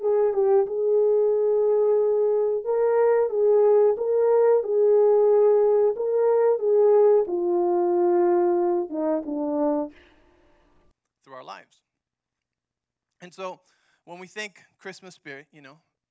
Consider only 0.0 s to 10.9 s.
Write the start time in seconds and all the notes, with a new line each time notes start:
0.00 G#4
0.33 G4
0.66 G#4
2.64 A#4
3.29 G#4
3.97 A#4
4.63 G#4
5.96 A#4
6.59 G#4
7.27 F4
8.89 D#4
9.25 D4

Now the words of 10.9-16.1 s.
through our lives. And so when we think Christmas spirit, you know,